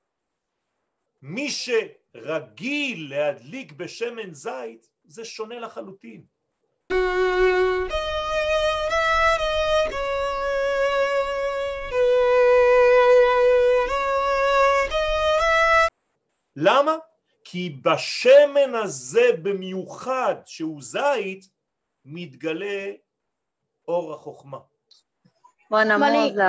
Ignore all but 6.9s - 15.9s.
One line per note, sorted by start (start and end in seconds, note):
6.90 7.88 F#4
7.90 8.89 D#5
8.89 9.38 E5
9.38 9.88 D#5
9.91 11.90 C#5
11.90 13.88 B4
13.88 14.88 C#5
14.90 15.39 D#5
15.39 15.89 E5